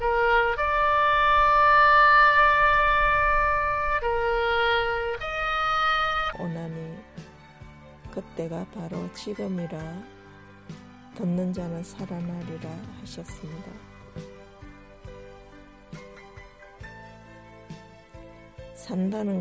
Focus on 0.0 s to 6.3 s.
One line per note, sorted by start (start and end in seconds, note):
0.00 0.57 A#4
0.57 4.02 D5
4.02 5.17 A#4
5.20 6.33 D#5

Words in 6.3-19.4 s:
오나니 그때가 바로 지금이라 듣는 자는 살아나리라 하셨습니다. 산다는